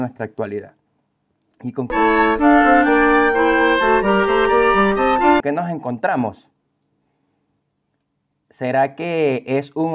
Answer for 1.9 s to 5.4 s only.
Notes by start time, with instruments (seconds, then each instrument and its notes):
1.90 bassoon A3, clarinet E4, oboe C#5, flute A5
2.38 bassoon D4, clarinet D4, oboe A4, flute F5
2.64 bassoon C4
2.84 bassoon A#3, oboe D5, flute G5
3.34 clarinet E4, oboe C5
3.79 bassoon A3, clarinet F#4, flute A5
4.01 bassoon G3, clarinet G4, oboe A#4, flute A#5
4.27 bassoon A3, oboe C5
4.48 bassoon A#3, oboe D5
4.73 bassoon G3
4.95 bassoon C4, oboe D#5, flute A5
5.17 bassoon D4, clarinet F4, oboe F5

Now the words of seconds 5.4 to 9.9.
qué nos encontramos? ¿Será que es un